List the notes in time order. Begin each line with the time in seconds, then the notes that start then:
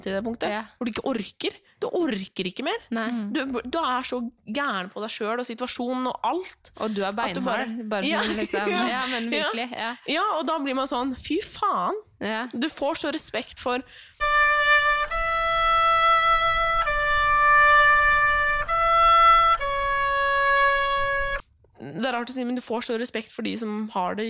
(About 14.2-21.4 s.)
14.20 D5
15.10 E5
16.85 D5
18.67 E5
19.59 C#5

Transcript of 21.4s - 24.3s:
Det er rart å si, men du får så respekt for de som har det